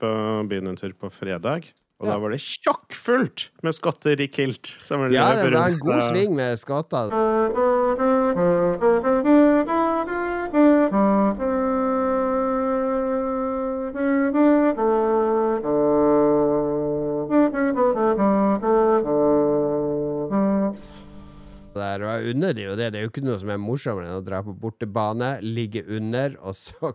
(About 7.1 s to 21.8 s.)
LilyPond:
\new Staff \with { instrumentName = "bassoon" } { \time 4/4 \tempo 4 = 141 a4 b4 c'4 f4 | ais8 c'8 d'4 e'4 f'4 | d'4 g4 c'2~ | c'1 |
cis'4 d'4 a2 | d1 | d'8 cis'8 b8 a8 g4 a4 | d2. g4 | }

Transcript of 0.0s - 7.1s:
på byen en tur på fredag, og Ja. da var det sjokkfullt med skotter i kilt. Ja, det var en god sving med skotter